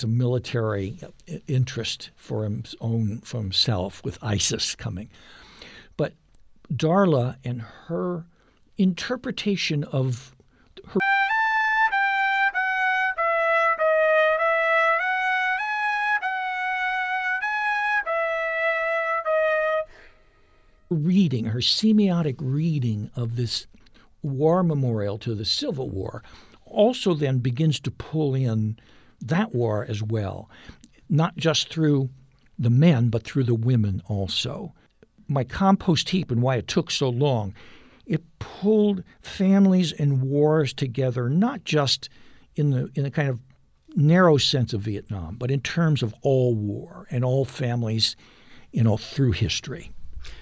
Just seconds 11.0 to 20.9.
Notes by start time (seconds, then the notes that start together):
11.00 G5
11.29 A5
11.91 G5
12.53 F#5
13.16 E5
13.78 D#5
14.38 E5
14.99 F#5
15.58 G#5
16.21 F#5
17.41 G#5
18.05 E5
19.24 D#5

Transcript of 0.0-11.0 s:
a military uh, interest for his own for himself with ISIS coming. But Darla and her interpretation of her